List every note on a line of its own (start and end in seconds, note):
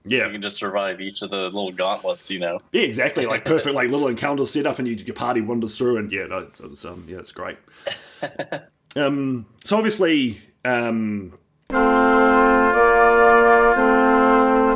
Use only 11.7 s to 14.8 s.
11.70 12.73 A3
11.70 12.72 C4
11.70 14.75 F4
11.70 12.73 C5
12.73 13.75 A#3
12.73 13.74 D5
13.75 14.75 A3
13.75 14.75 C4
13.75 14.75 C5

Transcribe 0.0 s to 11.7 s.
Yeah. you can just survive each of the little gauntlets. You know. Yeah, exactly. Like perfect, like little encounters set up, and you, your party wanders through, and yeah, no, it's, it's um, yeah, it's great. um, so obviously, um,